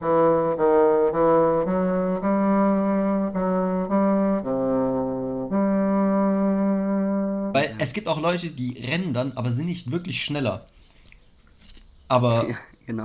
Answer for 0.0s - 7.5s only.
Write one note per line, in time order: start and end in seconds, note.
0.01 0.56 E3
0.57 1.12 D#3
1.12 1.65 E3
1.65 2.20 F#3
2.21 3.31 G3
3.33 3.88 F#3
3.88 4.42 G3
4.42 5.49 C3
5.49 7.54 G3